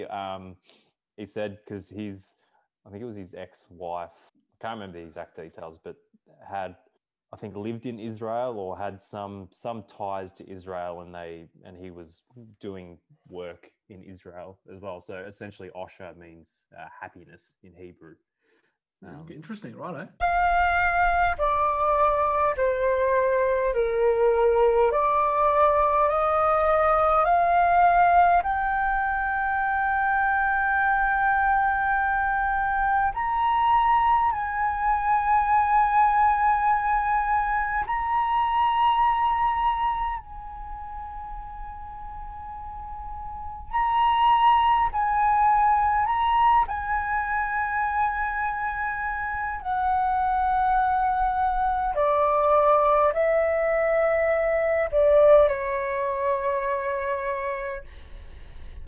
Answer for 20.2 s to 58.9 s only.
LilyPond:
\new Staff \with { instrumentName = "flute" } { \time 4/4 \tempo 4 = 51 f''4 d''4 c''4 ais'4 | d''4 dis''4 f''4 g''4~ | g''2. ais''4 | gis''2. ais''4~ |
ais''4 gis''2. | ais''4 gis''4 ais''8 gis''4.~ | gis''4 fis''2 d''4 | e''4. d''8 cis''2 | }